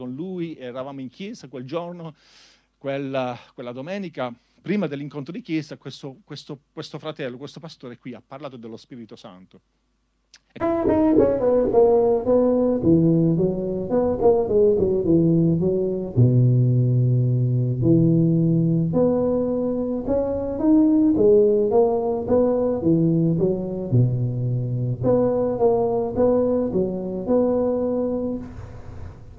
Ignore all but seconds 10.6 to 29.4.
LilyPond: \new Staff \with { instrumentName = "tuba" } { \time 4/4 \tempo 4 = 108 e'8 dis'8 cis'8 b8 ais4 b4 | e4 fis4 b8 ais8 gis8 fis8 | e4 fis4 b,2~ | b,4 e2 b4~ |
b4 cis'4 dis'4 gis4 | ais4 b4 e4 fis4 | b,2 b4 ais4 | b4 fis4 b2 | }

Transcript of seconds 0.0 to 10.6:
con lui, eravamo in chiesa quel giorno, quella, quella domenica, prima dell'incontro di chiesa, questo, questo, questo fratello, questo pastore qui ha parlato dello Spirito Santo. E